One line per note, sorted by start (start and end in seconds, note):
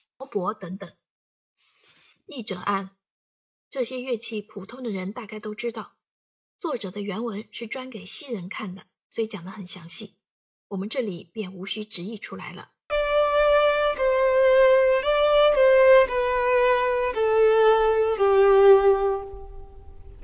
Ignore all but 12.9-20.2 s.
12.90 13.95 D5
13.97 15.02 C5
15.02 15.55 D5
15.55 16.07 C5
16.08 17.13 B4
17.14 18.17 A4
18.17 19.23 G4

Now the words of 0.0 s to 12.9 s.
钹等等。译者按这些乐器，普通的人大概都知道。作者的原文是专给西人看的，所以讲得很详细。我们这里便无需直译出来了，